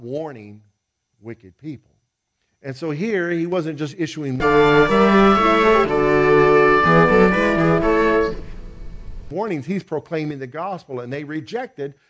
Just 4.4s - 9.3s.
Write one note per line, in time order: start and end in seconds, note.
4.40 4.88 D3
4.40 4.88 A4
4.40 5.35 D5
4.40 4.89 F5
4.88 5.36 G3
4.88 5.10 A#4
4.88 5.87 E5
5.10 5.34 G4
5.35 5.84 A3
5.35 5.63 E4
5.35 5.84 C#5
5.63 5.74 A4
5.74 5.86 G4
5.84 6.82 D3
5.84 6.82 F#4
5.84 6.84 A4
5.84 7.81 D5
6.82 7.09 E3
6.82 7.31 B3
6.82 7.08 G#4
7.09 7.34 F#3
7.09 7.32 A4
7.32 7.56 G#3
7.32 8.30 E4
7.32 7.56 B4
7.56 7.80 E3
7.56 7.82 G#4
7.81 8.31 A3
7.81 8.31 A4
7.81 8.30 C#5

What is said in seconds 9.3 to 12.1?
warnings, he's proclaiming the gospel, and they rejected